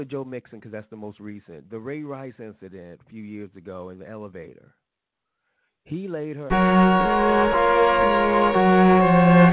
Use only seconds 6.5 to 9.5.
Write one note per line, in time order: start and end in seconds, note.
6.50 7.00 F#3
6.50 7.49 F#4
6.50 9.00 A#4
6.50 9.52 C#5
7.03 7.51 G#3
7.51 8.01 A#3
7.51 8.53 F4
8.03 8.54 G#3
8.53 9.04 F#3
8.53 9.52 F#4
9.00 9.52 F3
9.00 9.50 C5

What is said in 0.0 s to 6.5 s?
Joe Mixon because that's the most recent. The Ray Rice incident a few years ago in the elevator. He laid her